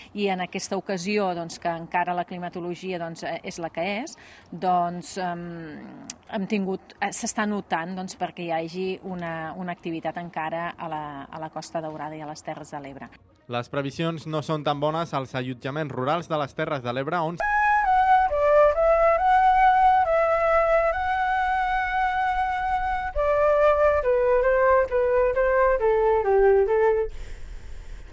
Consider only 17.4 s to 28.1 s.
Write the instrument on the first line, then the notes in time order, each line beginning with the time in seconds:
flute
17.40 G#5
17.84 F#5
18.29 D5
18.74 E5
19.17 F#5
20.05 E5
20.92 F#5
23.14 D5
24.03 B4
24.42 C5
24.90 B4
25.34 C5
25.79 A4
26.24 G4
26.67 A4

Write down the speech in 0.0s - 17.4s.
i en aquesta ocasió doncs, que encara la climatologia doncs, eh, és la que és, doncs hem tingut, eh, s'està notant doncs, perquè hi hagi un una, una activitat encara a la, a la Costa Daurada i a les Terres de l'Ebre. Les previsions no són tan bones als allotjaments rurals de les Terres de l'Ebre on